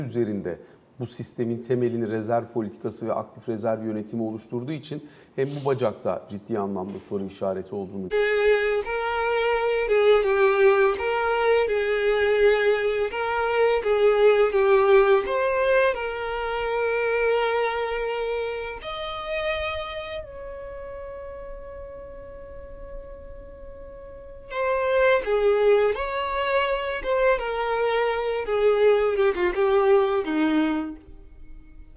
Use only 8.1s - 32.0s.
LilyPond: \new Staff \with { instrumentName = "violin" } { \time 4/4 \tempo 4 = 84 gis'4 ais'4. gis'8 g'4 | ais'4 gis'2 ais'4 | gis'4 g'4 c''4 ais'4~ | ais'2. dis''4~ |
dis''4 cis''2.~ | cis''2. c''4 | gis'4 cis''4. c''8 ais'4~ | ais'8 gis'4 g'16 f'16 g'4 dis'4 | }